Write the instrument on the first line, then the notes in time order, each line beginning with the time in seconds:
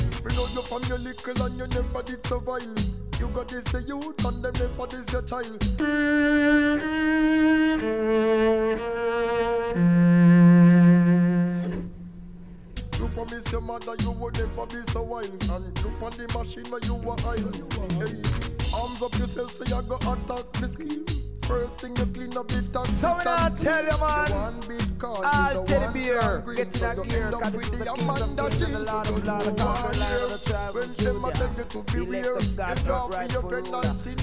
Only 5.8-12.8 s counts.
cello
5.80 D4
6.80 D#4
7.80 A3
8.76 A#3
9.74 F3